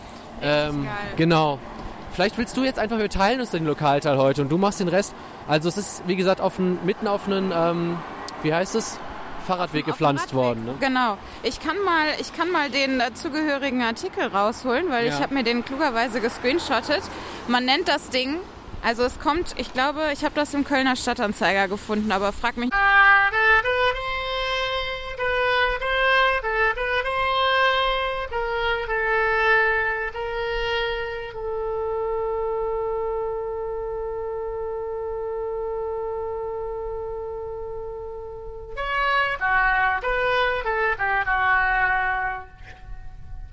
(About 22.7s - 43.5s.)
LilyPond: \new Staff \with { instrumentName = "oboe" } { \time 4/4 \tempo 4 = 97 g'4 a'8 b'8 c''2 | b'4 c''4 a'8 b'8 c''4~ | c''4 ais'4 a'2 | ais'2 a'2~ |
a'1~ | a'1~ | a'2 cis''4 fis'4 | b'4 a'8 g'8 fis'2 | }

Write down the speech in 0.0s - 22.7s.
Ähm, genau. Vielleicht willst du jetzt einfach, wir teilen uns den Lokalteil heute und du machst den Rest. Also es ist, wie gesagt, auf ein, mitten auf einen, ähm, wie heißt es? Fahrradweg gepflanzt Radweg. worden. Ne? Genau. Ich kann mal, ich kann mal den dazugehörigen Artikel rausholen, weil Ja. ich habe mir den klugerweise gescreenshottet. Man nennt das Ding, also es kommt, ich glaube, ich habe das im Kölner Stadtanzeiger gefunden, aber frag mich